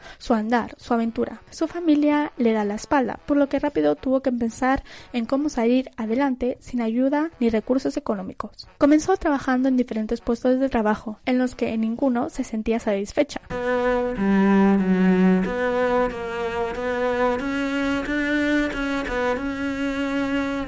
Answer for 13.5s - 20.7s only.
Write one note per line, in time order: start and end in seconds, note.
13.50 14.15 B3
14.17 14.79 G3
14.79 15.44 F#3
15.45 16.10 B3
16.10 16.75 A#3
16.75 17.39 B3
17.39 18.04 C#4
18.06 18.71 D4
18.73 19.05 C#4
19.08 19.37 B3
19.37 20.67 C#4